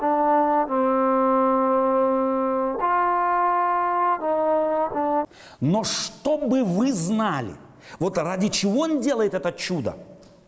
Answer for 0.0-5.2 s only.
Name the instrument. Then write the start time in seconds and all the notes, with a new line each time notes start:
trombone
0.00 D4
0.67 C4
2.80 F4
4.20 D#4
4.93 D4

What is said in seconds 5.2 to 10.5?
Но чтобы вы знали, вот ради чего он делает это чудо?